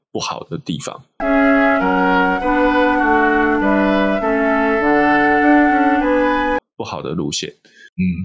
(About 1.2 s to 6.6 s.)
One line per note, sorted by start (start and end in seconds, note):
1.20 1.80 C#4
1.20 2.41 C#4
1.20 1.79 G#4
1.20 1.80 E5
1.79 2.40 F#3
1.79 2.39 A#4
1.79 3.60 F#5
2.41 3.01 B3
2.41 4.19 D4
2.41 2.98 B4
2.98 3.60 A3
2.98 3.58 F#4
3.60 4.20 G3
3.60 4.21 B4
3.60 4.83 E5
4.19 4.79 A3
4.19 4.79 C#4
4.19 6.00 A4
4.79 5.39 D3
4.79 6.59 D4
4.79 6.01 F#5
5.41 5.70 D4
5.70 5.99 C#4
6.00 6.59 B3
6.00 6.59 B4
6.00 6.59 G#5